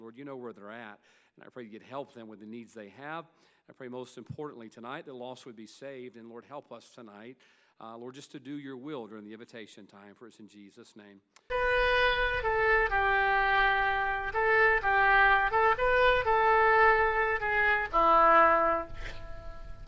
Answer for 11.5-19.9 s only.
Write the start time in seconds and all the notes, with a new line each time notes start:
11.50 B4
12.43 A4
12.89 G4
14.33 A4
14.82 G4
15.51 A4
15.77 B4
16.25 A4
17.40 G#4
17.92 E4